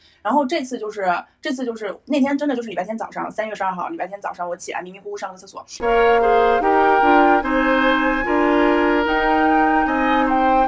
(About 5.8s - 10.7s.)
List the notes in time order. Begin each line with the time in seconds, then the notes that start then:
5.80 A#3 A#4 C#5 F5
6.21 G#4 C5
6.60 D#4 G4 A#4 G5
7.01 D4 F4
7.40 C4 D#4 C5 G#5
8.23 D4 F4 A#4
9.03 D#4 G5
9.86 C4 D#5 G#5
10.25 C5 G5